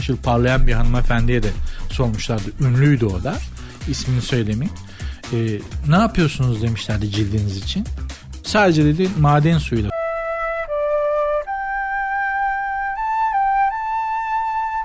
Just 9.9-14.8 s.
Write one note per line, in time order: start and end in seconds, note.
9.90 10.66 E5
10.67 11.43 D5
11.45 12.96 G5
12.96 13.32 A5
13.32 13.70 G5
13.70 14.84 A5